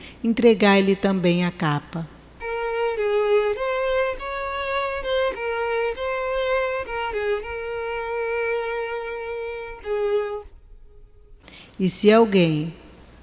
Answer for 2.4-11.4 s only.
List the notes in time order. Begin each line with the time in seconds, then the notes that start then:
2.40 A#4
2.97 G#4
3.56 C5
4.19 C#5
5.03 C5
5.35 A#4
5.96 C5
6.86 A#4
7.13 G#4
7.42 A#4
9.83 G#4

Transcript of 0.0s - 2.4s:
entregai-lhe também a capa.